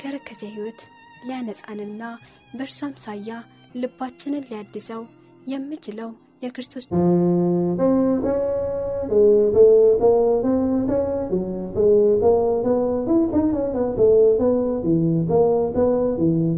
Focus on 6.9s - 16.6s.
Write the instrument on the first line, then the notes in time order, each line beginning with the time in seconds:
tuba
6.91 F3
7.77 C4
8.23 C#4
9.09 G#3
9.53 A3
9.99 A#3
10.42 C4
10.88 C#4
11.30 F#3
11.75 G#3
12.21 A#3
12.63 B3
13.06 E4
13.32 D#4
13.52 C#4
13.73 B3
13.97 A3
14.39 B3
14.83 E3
15.29 A#3
15.75 B3
16.17 E3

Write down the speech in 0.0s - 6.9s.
ከረከሰ ሕይወት ሊያነጻንና በእርሱ አምሳያ ልባችንን ሊያድሰው የምችለው የክርስቶስ